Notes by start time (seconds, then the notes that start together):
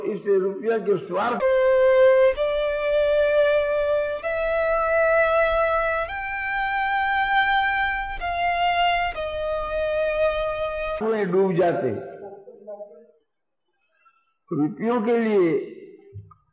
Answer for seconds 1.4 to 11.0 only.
1.40 C5
2.35 D5
4.22 E5
6.08 G5
8.20 F5
9.14 D#5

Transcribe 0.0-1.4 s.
इस रुपया के स्वार्थ